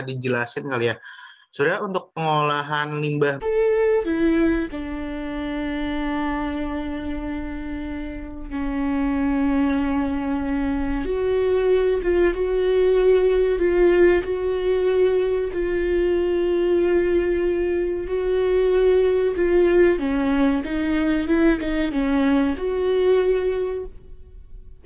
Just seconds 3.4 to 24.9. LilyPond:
\new Staff \with { instrumentName = "viola" } { \time 4/4 \tempo 4 = 94 a'4 e'4 d'2~ | d'1 | cis'1 | fis'4. f'8 fis'2 |
f'4 fis'2 f'4~ | f'2. fis'4~ | fis'4 f'4 cis'4 dis'4 | e'8 dis'8 cis'4 fis'2 | }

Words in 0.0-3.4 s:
dijelasin kali ya. Sebenarnya untuk pengolahan limbah